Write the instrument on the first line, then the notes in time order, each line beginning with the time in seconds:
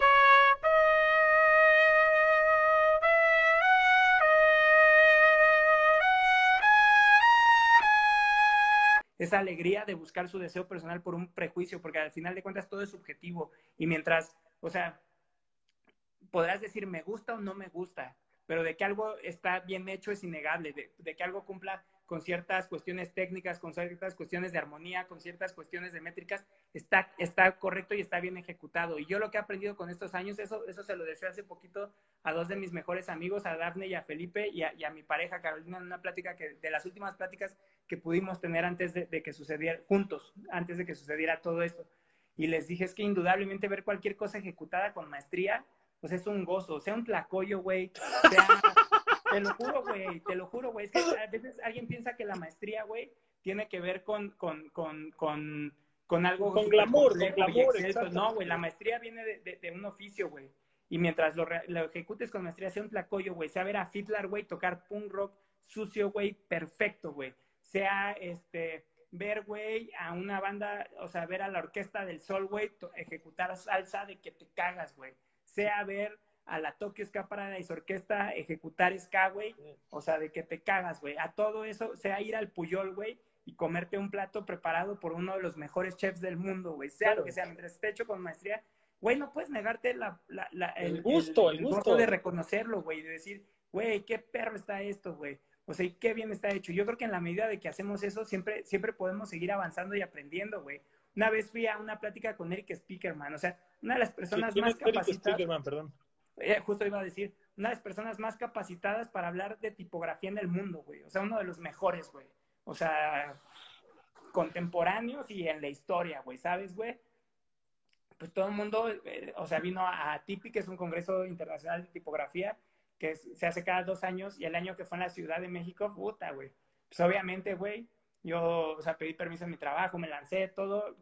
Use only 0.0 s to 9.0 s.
trumpet
0.00 C#5
0.63 D#5
3.01 E5
3.61 F#5
4.20 D#5
6.00 F#5
6.61 G#5
7.21 A#5
7.81 G#5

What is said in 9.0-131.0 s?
esa alegría de buscar su deseo personal por un prejuicio, porque al final de cuentas todo es subjetivo. Y mientras, o sea, podrás decir me gusta o no me gusta, pero de que algo está bien hecho es innegable, de, que algo cumpla con ciertas cuestiones técnicas, con ciertas cuestiones de armonía, con ciertas cuestiones de métricas, está, está correcto y está bien ejecutado. Y yo lo que he aprendido con estos años, eso, eso se lo decía hace poquito a dos de mis mejores amigos, a Dafne y a Felipe, y a, mi pareja Carolina, en una plática que, de las últimas pláticas que pudimos tener antes de, de que sucediera, juntos, antes de que sucediera todo esto. Y les dije, es que indudablemente ver cualquier cosa ejecutada con maestría pues es un gozo, sea un tlacoyo, güey, sea, te lo juro, güey, te lo juro, güey, es que a veces alguien piensa que la maestría, güey, tiene que ver con, con, con, con, con algo... Con glamour, con glamour, No, güey, la maestría viene de, de, un oficio, güey, y mientras lo, lo, ejecutes con maestría, sea un tlacoyo, güey, sea ver a Fiddler, güey, tocar punk rock sucio, güey, perfecto, güey, sea, este ver, güey, a una banda, o sea, ver a la Orquesta del Sol, güey, ejecutar salsa de que te cagas, güey sea ver a la Tokyo Ska Paradise Orquesta ejecutar ska, güey, o sea, de que te cagas, güey, a todo eso, sea ir al Puyol, güey, y comerte un plato preparado por uno de los mejores chefs del mundo, güey, sea lo que sea, mientras esté hecho con maestría, güey, no puedes negarte la, el, gusto, el, gusto de reconocerlo, güey, de decir, güey, qué perro está esto, güey. O sea, y qué bien está hecho. Yo creo que en la medida de que hacemos eso, siempre, siempre podemos seguir avanzando y aprendiendo, güey. Una vez fui a una plática con Eric Speakerman, o sea, una de las personas más capacitadas. perdón. Eh, justo iba a decir, una de las personas más capacitadas para hablar de tipografía en el mundo, güey. O sea, uno de los mejores, güey. O sea, contemporáneos y en la historia, güey, ¿sabes, güey? Pues todo el mundo, eh, o sea, vino a, TIPI, que es un congreso internacional de tipografía, que se hace cada dos años, y el año que fue en la Ciudad de México, puta, güey. Pues obviamente, güey, yo, o sea, pedí permiso en mi trabajo, me lancé, todo.